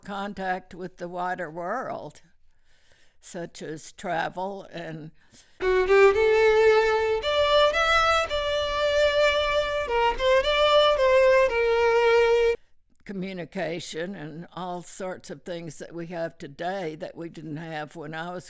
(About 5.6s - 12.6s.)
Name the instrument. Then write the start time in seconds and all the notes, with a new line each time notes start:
violin
5.61 F#4
5.87 G4
6.14 A4
7.22 D5
7.72 E5
8.29 D5
9.87 A#4
10.18 C5
10.43 D5
10.96 C5
11.49 A#4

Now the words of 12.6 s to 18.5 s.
communication and all sorts of things that we have today that we didn't have when I was